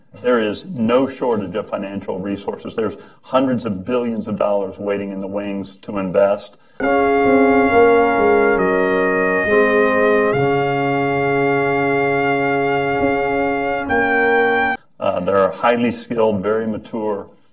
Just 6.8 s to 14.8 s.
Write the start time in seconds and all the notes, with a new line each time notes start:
6.80 C#4 G#4 F5
7.25 C4
7.70 A#3 A#4
8.17 G#3
8.57 F#3 D#5
9.45 G#3 C4 G#4
10.32 C#3 C#4 F5
12.99 C#4
13.88 A#3 A#4 G5